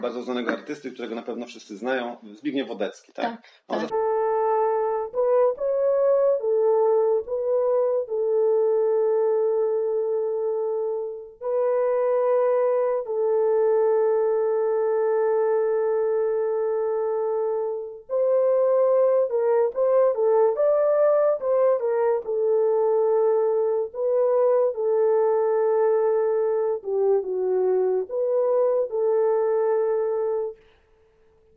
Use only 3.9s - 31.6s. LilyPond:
\new Staff \with { instrumentName = "horn" } { \time 4/4 \tempo 4 = 72 a'4. b'8 cis''4 a'4 | b'4 a'2.~ | a'4 b'2 a'4~ | a'1~ |
a'4 c''4. ais'8 c''8 a'8 | d''4 c''8 ais'8 a'2 | b'4 a'2~ a'8 g'8 | fis'4 b'4 a'2 | }